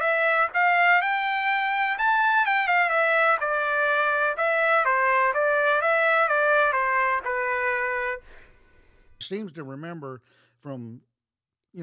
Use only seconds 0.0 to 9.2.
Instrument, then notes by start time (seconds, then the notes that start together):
trumpet
0.00 E5
0.53 F5
1.01 G5
1.98 A5
2.45 G5
2.67 F5
2.89 E5
3.40 D5
4.37 E5
4.85 C5
5.33 D5
5.81 E5
6.28 D5
6.72 C5
7.24 B4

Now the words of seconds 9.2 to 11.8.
seems to remember from, you